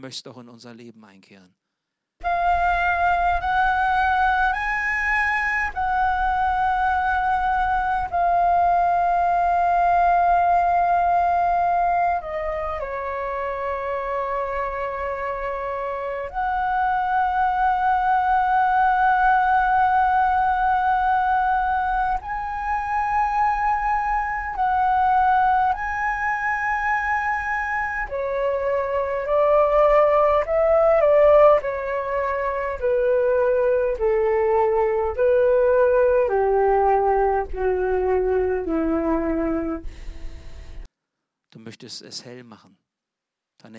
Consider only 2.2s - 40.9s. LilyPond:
\new Staff \with { instrumentName = "flute" } { \time 4/4 \tempo 4 = 51 f''4 fis''4 gis''4 fis''4~ | fis''4 f''2.~ | f''8 dis''8 cis''2. | fis''1~ |
fis''4 gis''2 fis''4 | gis''2 cis''4 d''4 | e''8 d''8 cis''4 b'4 a'4 | b'4 g'4 fis'4 e'4 | }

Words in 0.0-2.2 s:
möchtest auch in unser Leben einkehren.